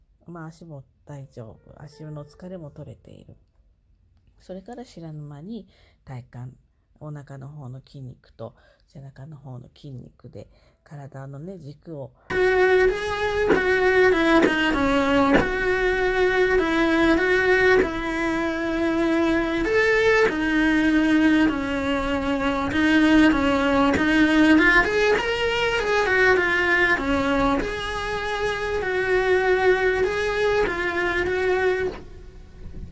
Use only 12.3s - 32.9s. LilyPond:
\new Staff \with { instrumentName = "cello" } { \time 4/4 \tempo 4 = 98 fis'4 gis'4 fis'4 e'8 dis'8 | cis'4 fis'2 e'4 | fis'4 e'2. | a'4 dis'2 cis'4~ |
cis'4 dis'4 cis'4 dis'4 | f'8 gis'8 ais'4 gis'8 fis'8 f'4 | cis'4 gis'2 fis'4~ | fis'4 gis'4 f'4 fis'4 | }